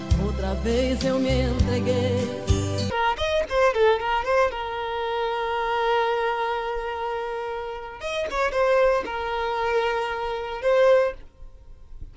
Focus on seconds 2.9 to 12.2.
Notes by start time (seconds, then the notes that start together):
2.90 A#4
3.17 D#5
3.49 C5
3.73 A4
4.00 A#4
4.24 C5
4.51 A#4
8.00 D#5
8.30 C#5
8.51 C5
9.05 A#4
10.61 C5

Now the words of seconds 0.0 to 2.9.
outra vez eu me entreguei.